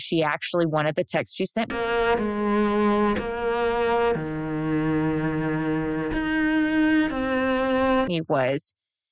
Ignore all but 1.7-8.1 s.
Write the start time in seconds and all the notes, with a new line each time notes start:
1.70 A#3
2.17 G#3
3.18 A#3
4.15 D#3
6.12 D#4
7.10 C4